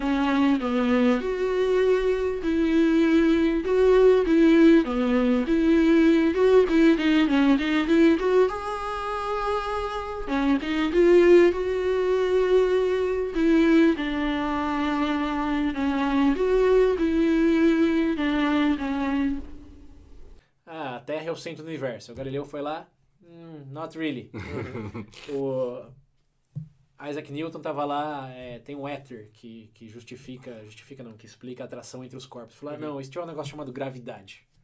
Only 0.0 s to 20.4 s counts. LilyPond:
\new Staff \with { instrumentName = "viola" } { \time 4/4 \tempo 4 = 99 cis'4 b4 fis'2 | e'2 fis'4 e'4 | b4 e'4. fis'8 e'8 dis'8 | cis'8 dis'8 e'8 fis'8 gis'2~ |
gis'4 cis'8 dis'8 f'4 fis'4~ | fis'2 e'4 d'4~ | d'2 cis'4 fis'4 | e'2 d'4 cis'4 | }